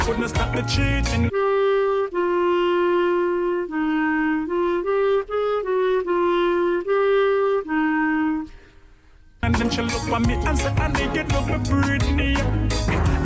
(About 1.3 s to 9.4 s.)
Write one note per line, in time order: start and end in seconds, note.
1.30 2.09 G4
2.11 3.68 F4
3.68 4.46 D#4
4.46 4.83 F4
4.83 5.23 G4
5.28 5.63 G#4
5.63 6.02 F#4
6.04 6.83 F4
6.84 7.63 G4
7.64 8.43 D#4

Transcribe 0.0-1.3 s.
couldn't stop the cheating,